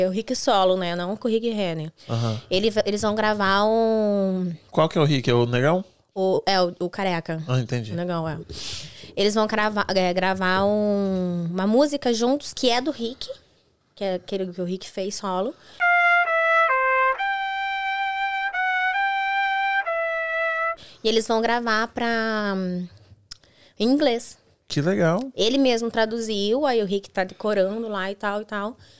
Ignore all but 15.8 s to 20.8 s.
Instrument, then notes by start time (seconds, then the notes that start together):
trumpet
15.80 F5
16.25 E5
16.69 C5
17.18 G5
18.52 F#5
18.93 G5
19.85 E5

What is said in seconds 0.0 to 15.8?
O Rick solo, né? Não com o Rick Renner. Aham. Ele, eles vão gravar um... Qual que é o Rick? É o negão? O, é, o, o careca. Ah, entendi. Legal, é. Eles vão gravar, é, gravar um- uma música juntos que é do Rick, que é aquele que o Rick fez solo.